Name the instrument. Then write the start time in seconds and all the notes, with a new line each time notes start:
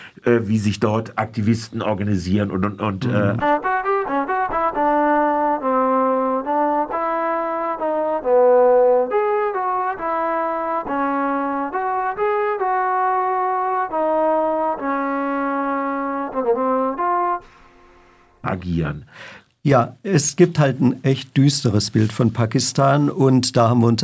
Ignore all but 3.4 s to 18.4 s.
trombone
3.40 D4
3.63 F#4
3.84 G4
4.07 C#4
4.27 F#4
4.51 E4
4.74 D4
5.60 C4
6.44 D4
6.92 E4
7.78 D#4
8.22 B3
9.10 G#4
9.54 F#4
9.98 E4
10.87 C#4
11.72 F#4
12.17 G#4
12.59 F#4
13.90 D#4
14.78 C#4
16.32 C4
16.43 A#3
16.53 C4
16.97 F4